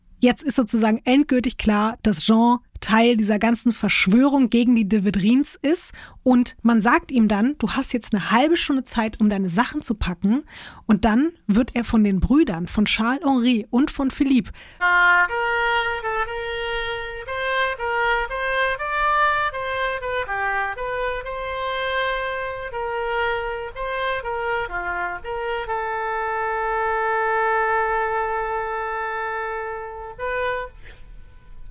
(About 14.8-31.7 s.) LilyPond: \new Staff \with { instrumentName = "oboe" } { \time 4/4 \tempo 4 = 121 f'4 ais'4. a'8 ais'4~ | ais'4 c''4 ais'4 c''4 | d''4. c''4 b'8 g'4 | b'4 c''2. |
ais'2 c''4 ais'4 | f'4 ais'4 a'2~ | a'1~ | a'2. b'4 | }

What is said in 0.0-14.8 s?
jetzt ist sozusagen endgültig klar, dass Jean Teil dieser ganzen Verschwörung gegen die de Vedrins ist und man sagt ihm dann, du hast jetzt eine halbe Stunde Zeit, um deine Sachen zu packen und dann wird er von den Brüdern, von Charles Henri und von Philippe